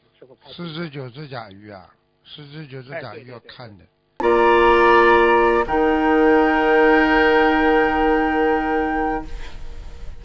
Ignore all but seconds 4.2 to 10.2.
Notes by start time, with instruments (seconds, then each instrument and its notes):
4.20 bassoon A#3, clarinet F4, oboe D5, flute A#5
5.66 bassoon D#3, clarinet D#4, oboe A#4, flute G5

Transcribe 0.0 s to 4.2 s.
师傅四十九只甲鱼啊，四十九只甲鱼哎对对对要看的。